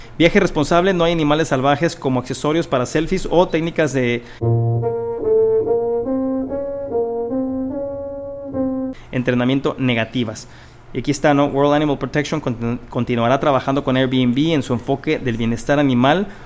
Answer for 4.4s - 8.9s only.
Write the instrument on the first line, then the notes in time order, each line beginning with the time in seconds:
tuba
4.41 A#2
4.81 A#3
5.23 A3
5.66 A#3
6.05 C4
6.48 C#4
6.91 A#3
7.29 C4
7.70 C#4
8.53 C4